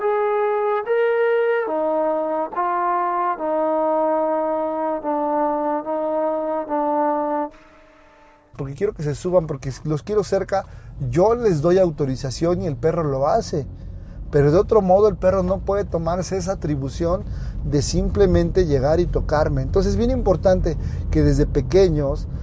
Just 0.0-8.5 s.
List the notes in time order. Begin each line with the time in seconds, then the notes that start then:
0.00 G#4
0.86 A#4
1.66 D#4
2.55 F4
3.37 D#4
5.02 D4
5.84 D#4
6.67 D4